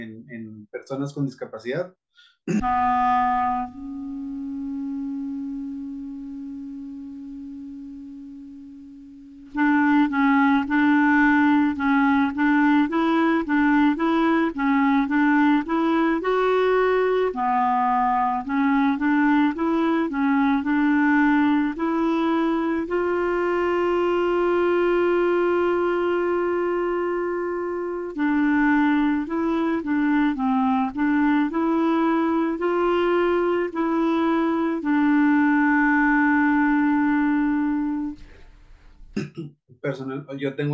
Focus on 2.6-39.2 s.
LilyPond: \new Staff \with { instrumentName = "clarinet" } { \time 4/4 \tempo 4 = 54 b4 cis'2.~ | cis'2~ cis'16 d'8 cis'8 d'8.~ | d'16 cis'8 d'8 e'8 d'8 e'8 cis'8 d'8 e'16~ | e'16 fis'4 b4 cis'8 d'8 e'8 cis'16~ |
cis'16 d'4 e'4 f'4.~ f'16~ | f'2. d'4 | e'8 d'8 c'8 d'8 e'4 f'4 | e'4 d'2. | }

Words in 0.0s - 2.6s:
en, en personas con discapacidad.